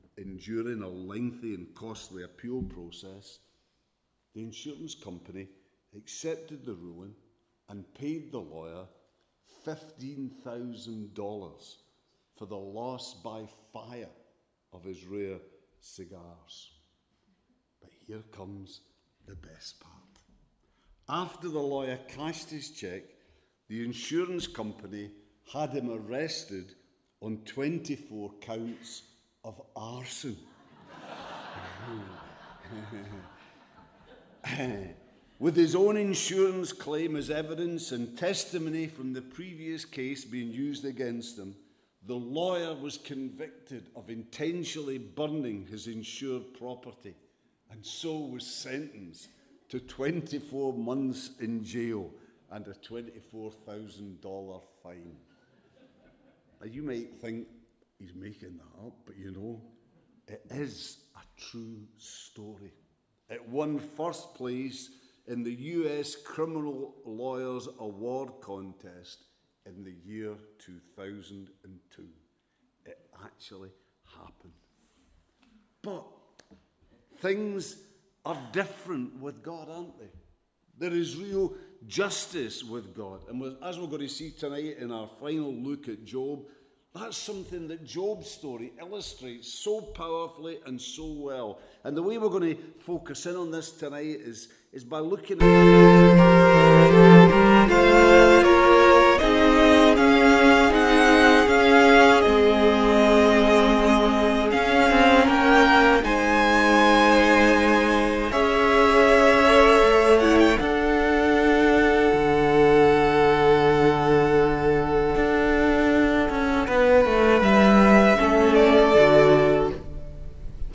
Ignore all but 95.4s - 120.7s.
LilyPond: <<
  \new Staff \with { instrumentName = "violin" } { \time 4/4 \tempo 4 = 79 c''2. f''4 | cis''4 dis''4 f''4 fis''4 | f''4 dis''2. | f''4 g''4 gis''2~ |
gis''4 e''2~ e''8 fis''16 g''16 | fis''1~ | fis''1~ | fis''4 e''4. d''4. | }
  \new Staff \with { instrumentName = "violin" } { \time 4/4 a'4 ais'4 a'8 ais'8 c''4 | ais'4 gis'2.~ | gis'1~ | gis'4 ais'4 c''2~ |
c''4 cis''2. | a'1~ | a'1 | b'2 a'2 | }
  \new Staff \with { instrumentName = "viola" } { \time 4/4 f'4 g'2 f'4~ | f'4 dis'4 cis'4 dis'4 | cis'4 c'2. | cis'2 dis'2~ |
dis'4 gis'4. a'4 e'8 | d'1~ | d'1~ | d'2 cis'4 fis'4 | }
  \new Staff \with { instrumentName = "cello" } { \time 4/4 f4. e8 f8 g8 a4 | ais4 c'4 cis'4 c'4 | cis'4 gis2. | cis'8 c'8 ais4 gis2~ |
gis4 cis'2 a4 | d'2 d2~ | d2 d'4. cis'8 | b8 a8 g4 a4 d4 | }
>>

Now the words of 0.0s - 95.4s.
enduring a lengthy and costly appeal process, the insurance company accepted the ruling and paid the lawyer $15,000 for the loss by fire of his rare cigars. Here comes the best part. After the lawyer cashed his cheque, the insurance company had him arrested on 24 counts of arson. With his own insurance claim as evidence and testimony from the previous case being used against him, the lawyer was convicted of intentionally burning his insured property and so was sentenced to 24 months in jail and a $24,000 fine. Now, you might think he's making that up, but you know, it is a true story. It won first place in the US Criminal Lawyers Award Contest in the year 2002. It actually happened. But things are different with God, aren't they? There is real justice with God. And as we're going to see tonight in our final look at Job, that's something that Job's story illustrates so powerfully and so well. And the way we're going to focus in on this tonight is, is by looking